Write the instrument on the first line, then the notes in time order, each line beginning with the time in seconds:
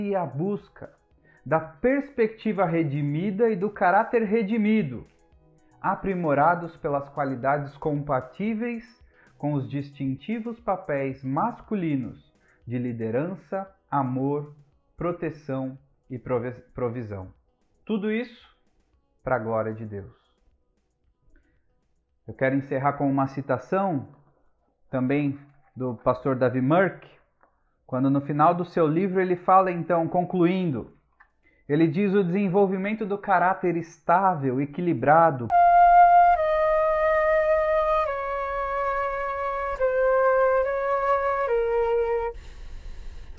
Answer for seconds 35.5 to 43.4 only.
flute
35.50 F5
36.36 D#5
38.06 C#5
39.78 C5
40.64 C#5
41.47 A#4